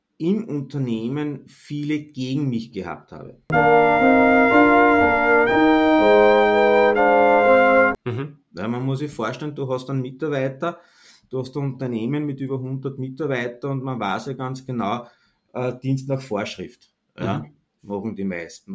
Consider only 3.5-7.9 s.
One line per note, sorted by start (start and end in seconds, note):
3.50 4.00 A#3
3.50 4.01 D4
3.50 5.96 A#4
3.50 5.46 F5
4.00 4.49 C4
4.00 4.50 D#4
4.50 5.00 D4
4.50 4.99 F4
4.99 5.49 A#3
4.99 5.48 D4
5.46 6.95 D#4
5.46 5.99 D#4
5.46 6.94 G5
5.98 7.95 G#3
5.98 6.47 C5
6.51 6.95 B4
6.95 7.44 D4
6.95 7.93 C5
6.95 7.93 F5
7.45 7.95 C4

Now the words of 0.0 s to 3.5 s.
im Unternehmen viele gegen mich gehabt habe.